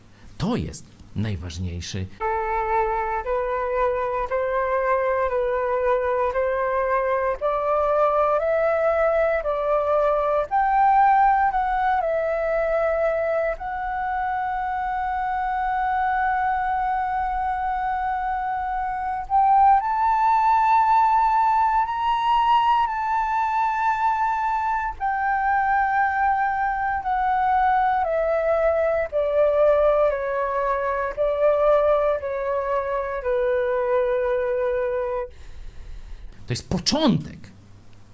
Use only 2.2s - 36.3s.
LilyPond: \new Staff \with { instrumentName = "flute" } { \time 4/4 \tempo 4 = 58 a'4 b'4 c''4 b'4 | c''4 d''4 e''4 d''4 | g''4 fis''8 e''4. fis''4~ | fis''1~ |
fis''8 g''8 a''2 ais''4 | a''2 g''2 | fis''4 e''4 d''4 cis''4 | d''4 cis''4 b'2 | }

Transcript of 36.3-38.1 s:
to jest początek.